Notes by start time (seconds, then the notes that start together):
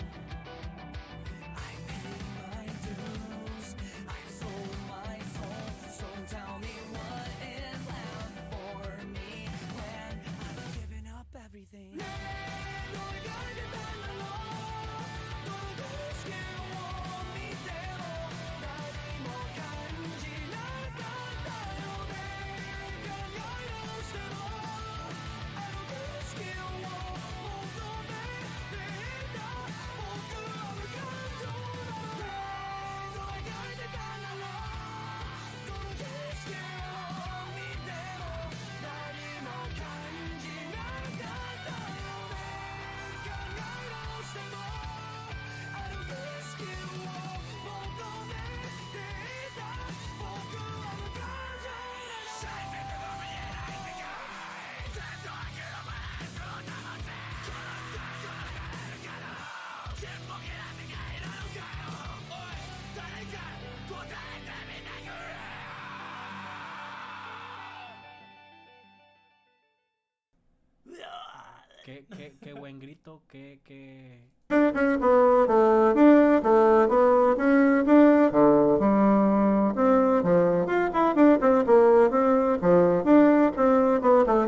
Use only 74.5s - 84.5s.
74.50 D4
74.74 C#4
75.01 B3
75.47 A3
75.94 D4
76.42 A3
76.88 B3
77.36 C#4
77.85 D4
78.31 D3
78.79 G3
79.75 C4
80.23 F3
80.66 F4
80.93 E4
81.15 D4
81.40 C4
81.66 A#3
82.10 C4
82.61 F3
83.03 D4
83.56 C4
84.01 B3
84.26 A3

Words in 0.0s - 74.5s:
I paid my dues. I sold my soul. So tell me what is left for me When I've given up everything buen grito, qué, qué,